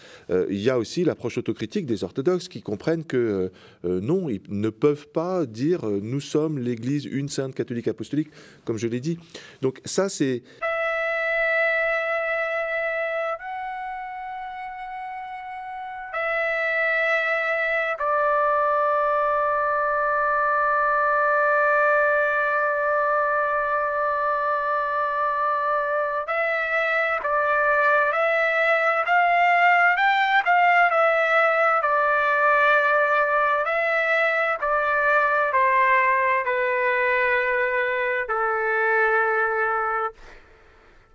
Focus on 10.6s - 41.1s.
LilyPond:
\new Staff \with { instrumentName = "trumpet" } { \time 4/4 \tempo 4 = 65 e''2. fis''4~ | fis''2 e''2 | d''1~ | d''1~ |
d''4 e''4 d''4 e''4 | f''4 g''8 f''8 e''4 d''4~ | d''4 e''4 d''4 c''4 | b'2 a'2 | }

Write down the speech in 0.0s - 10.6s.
il y a aussi l'approche autocritique des orthodoxes qui comprennent que euh, non, ils ne peuvent pas dire nous sommes l'Église une sainte catholique apostolique, comme je l'ai dit. Donc ça, c'est,